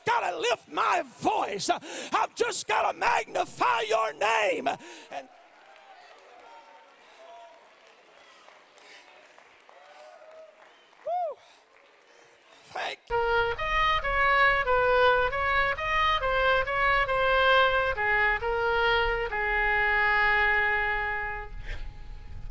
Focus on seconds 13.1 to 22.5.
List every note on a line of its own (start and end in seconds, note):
13.10 13.54 A#4
13.57 14.01 D#5
14.02 14.65 C#5
14.65 15.31 B4
15.31 15.75 C#5
15.77 16.20 D#5
16.20 16.65 C5
16.65 17.07 C#5
17.07 17.95 C5
17.95 18.40 G#4
18.41 19.29 A#4
19.30 21.50 G#4